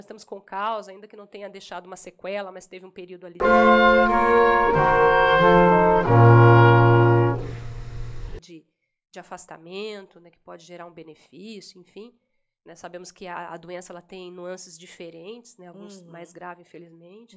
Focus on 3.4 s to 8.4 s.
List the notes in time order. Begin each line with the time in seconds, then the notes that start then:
3.40 A3 F4 C5 F5
4.06 A#3 A#4 C#5
4.73 D#3 F#4 C5
5.38 F3 F4 A4
5.70 D#4
6.05 A#2 C#4 F4 A#4